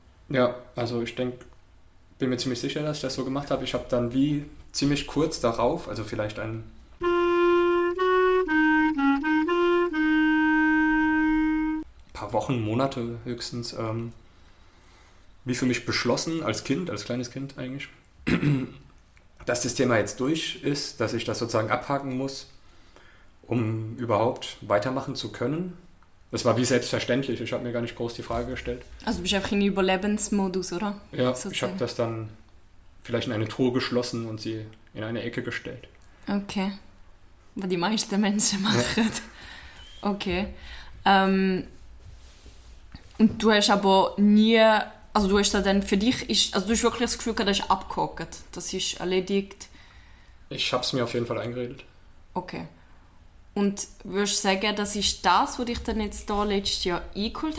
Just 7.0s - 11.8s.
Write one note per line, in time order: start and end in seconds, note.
7.01 7.95 F4
7.95 8.44 F#4
8.45 8.94 D#4
8.94 9.18 C#4
9.21 9.45 D#4
9.45 9.90 F4
9.90 11.83 D#4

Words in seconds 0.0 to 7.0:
Ja, also ich denke, bin mir ziemlich sicher, dass ich das so gemacht habe. Ich habe dann wie ziemlich kurz darauf, also vielleicht ein